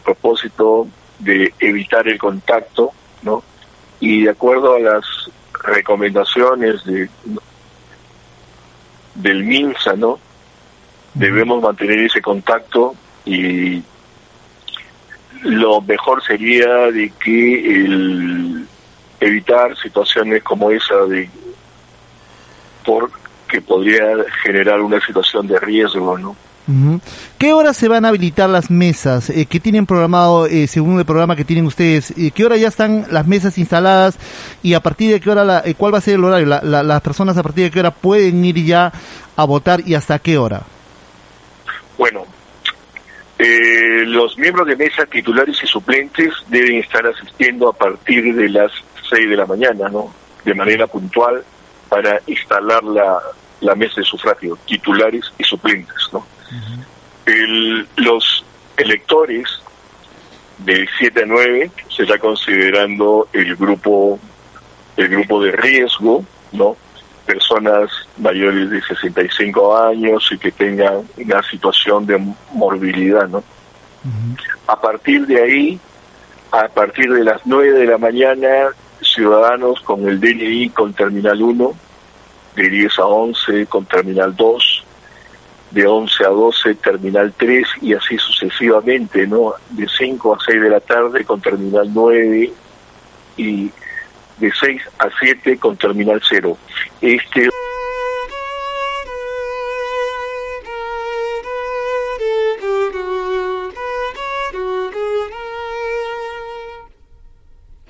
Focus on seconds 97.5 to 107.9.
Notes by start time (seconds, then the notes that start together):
97.50 B4
98.30 C#5
99.05 B4
100.65 A#4
101.43 B4
102.18 A4
102.61 G4
102.93 F#4
103.75 B4
104.15 C#5
104.52 F#4
104.93 G#4
105.31 A#4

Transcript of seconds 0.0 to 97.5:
propósito de evitar el contacto, ¿no? Y de acuerdo a las recomendaciones de del MINSA, ¿no? Debemos mantener ese contacto y lo mejor sería de que el evitar situaciones como esa de porque podría generar una situación de riesgo, ¿no? ¿Qué horas se van a habilitar las mesas? Eh, ¿Qué tienen programado eh, según el programa que tienen ustedes? Eh, ¿Qué hora ya están las mesas instaladas y a partir de qué hora, la, eh, cuál va a ser el horario? las personas a partir de qué hora pueden ir ya a votar y hasta qué hora? Bueno, eh, los miembros de mesa titulares y suplentes deben estar asistiendo a partir de las 6 de la mañana, ¿no? De manera puntual para instalar la, la mesa de sufragio, titulares y suplentes, ¿no? El, los electores de 7 a 9 se está considerando el grupo el grupo de riesgo, ¿no? Personas mayores de 65 años y que tengan una situación de morbilidad, ¿no? A partir de ahí, a partir de las 9 de la mañana, ciudadanos con el DNI con terminal 1, de 10 a 11 con terminal 2, de 11 a 12 terminal 3 y así sucesivamente, ¿no? De 5 a 6 de la tarde con terminal 9 y de 6 a 7 con terminal 0. Este